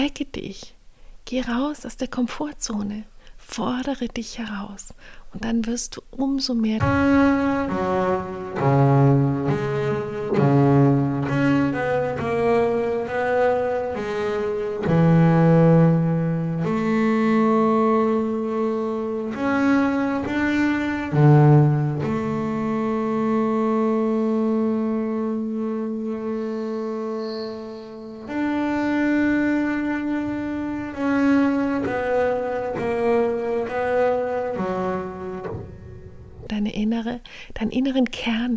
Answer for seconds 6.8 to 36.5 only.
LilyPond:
\new Staff \with { instrumentName = "double bass" } { \time 4/4 \tempo 4 = 67 cis'4 fis4 cis4 gis4 | cis4 cis'8 b8 ais4 b4 | gis4 e2 a4~ | a2 cis'4 d'4 |
d4 a2.~ | a1 | d'2. cis'4 | b4 ais4 b4 fis4 | }